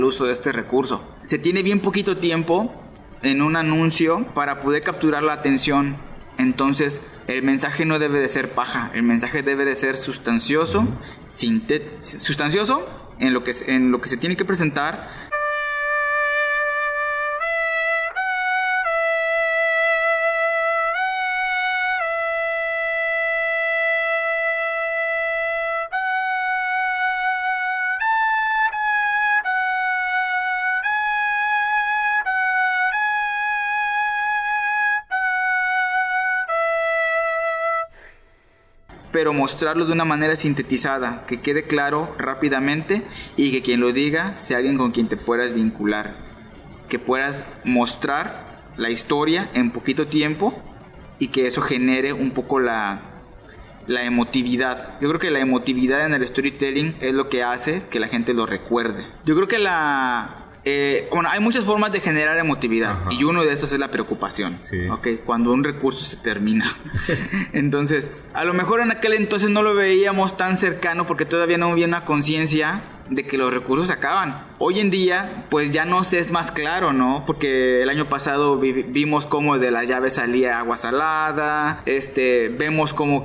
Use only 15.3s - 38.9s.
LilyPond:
\new Staff \with { instrumentName = "trumpet" } { \time 4/4 \tempo 4 = 85 d''2. e''4 | fis''4 e''2. | fis''4. e''2~ e''8~ | e''2. fis''4~ |
fis''2 a''4 gis''4 | fis''2 gis''2 | fis''4 gis''2. | fis''2 e''2 | }